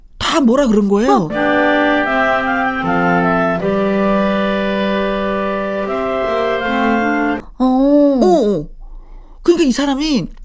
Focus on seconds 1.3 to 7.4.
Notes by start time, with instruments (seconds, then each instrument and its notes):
1.30 double bass B3, clarinet D4 D5, oboe G4
2.05 double bass C4, clarinet C4 E5
2.45 clarinet F5
2.64 clarinet G5
2.83 double bass F3, oboe A4, clarinet F5
3.22 clarinet E5
3.60 double bass G3, clarinet G4 D5, oboe B4
5.85 double bass C4, oboe C5, clarinet E5
6.27 double bass A#3
6.59 double bass A3, clarinet C4 F5
7.00 clarinet D4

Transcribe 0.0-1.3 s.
다 뭐라 그런 거예요.